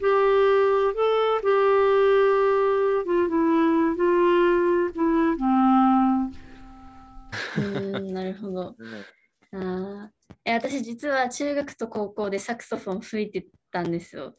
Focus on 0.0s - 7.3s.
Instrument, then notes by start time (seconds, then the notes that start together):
clarinet
0.00 G4
0.94 A4
1.42 G4
3.05 F4
3.28 E4
3.95 F4
4.94 E4
5.36 C4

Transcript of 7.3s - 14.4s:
うんなるほど。うんあーえ私実は中学と高校でサクソフォン吹いてたんですよ。